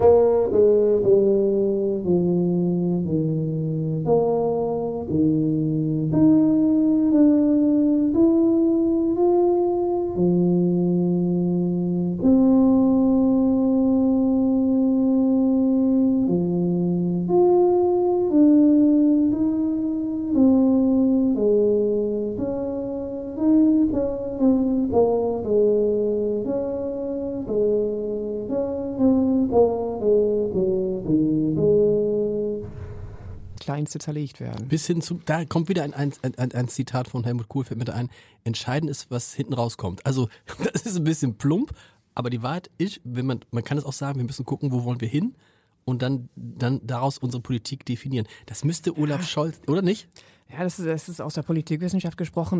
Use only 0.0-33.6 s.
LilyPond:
\new Staff \with { instrumentName = "tuba" } { \time 4/4 \tempo 4 = 59 ais8 gis8 g4 f4 dis4 | ais4 dis4 dis'4 d'4 | e'4 f'4 f2 | c'1 |
f4 f'4 d'4 dis'4 | c'4 gis4 cis'4 dis'8 cis'8 | c'8 ais8 gis4 cis'4 gis4 | cis'8 c'8 ais8 gis8 fis8 dis8 gis4 | }